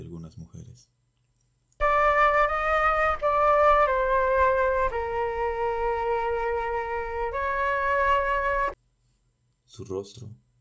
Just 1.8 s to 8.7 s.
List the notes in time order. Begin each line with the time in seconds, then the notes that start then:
1.80 D5
2.47 D#5
3.21 D5
3.86 C5
4.90 A#4
7.32 C#5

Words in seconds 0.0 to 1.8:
algunas mujeres.